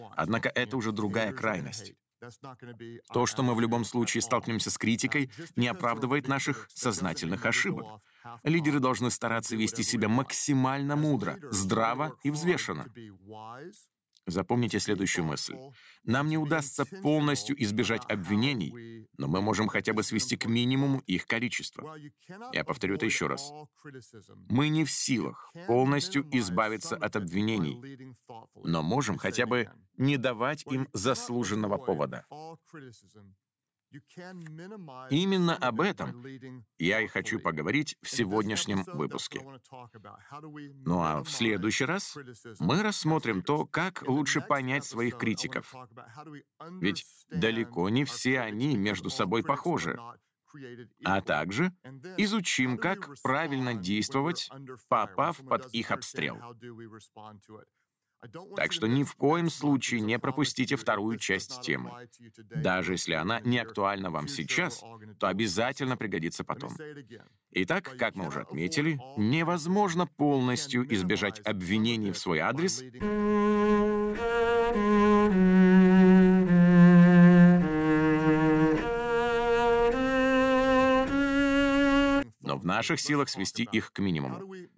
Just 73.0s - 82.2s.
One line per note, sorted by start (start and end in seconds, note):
73.00 74.15 G#3
74.16 74.74 A#3
74.74 75.30 G#3
75.30 76.46 F#3
76.46 77.60 F3
77.60 78.76 D#3
78.80 79.92 A#3
79.92 81.07 C4
81.08 82.23 C#4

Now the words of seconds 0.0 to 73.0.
Однако это уже другая крайность. То, что мы в любом случае столкнемся с критикой, не оправдывает наших сознательных ошибок. Лидеры должны стараться вести себя максимально мудро, здраво и взвешенно. Запомните следующую мысль. Нам не удастся полностью избежать обвинений, но мы можем хотя бы свести к минимуму их количество. Я повторю это еще раз. Мы не в силах полностью избавиться от обвинений, но можем хотя бы не давать им заслуженного повода. Именно об этом я и хочу поговорить в сегодняшнем выпуске. Ну а в следующий раз мы рассмотрим то, как лучше понять своих критиков. Ведь далеко не все они между собой похожи. А также изучим, как правильно действовать, попав под их обстрел. Так что ни в коем случае не пропустите вторую часть темы. Даже если она не актуальна вам сейчас, то обязательно пригодится потом. Итак, как мы уже отметили, невозможно полностью избежать обвинений в свой адрес,